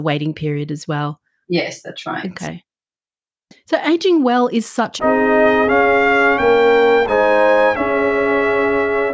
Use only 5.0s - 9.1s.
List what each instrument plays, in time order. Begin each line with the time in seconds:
5.00 tuba C4, trombone D#4, horn G#4, trumpet D#5
5.67 trombone C#4, tuba C#4, trumpet F5
6.38 tuba A#3, horn A#4, trumpet G5
7.07 tuba G#3, trombone D#4, horn C5, trumpet G#5
7.75 trombone C#4, tuba C#4, horn G#4, trumpet E5